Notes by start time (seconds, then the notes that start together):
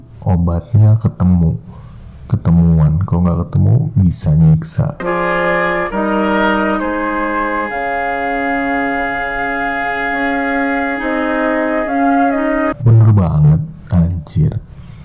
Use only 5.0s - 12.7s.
5.00 F3 F4 G#4 D5
5.90 G3 D#4 A#4 D#5
6.79 G#3 G#4 C5
7.67 C#3 C#4 F5
10.11 C#4
10.97 C4 D#4 D#5
11.85 C#4 F5
12.31 D#4 D#5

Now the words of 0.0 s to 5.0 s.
obatnya ketemu. Ketemuan. Kalau nggak ketemu bisa nyiksa.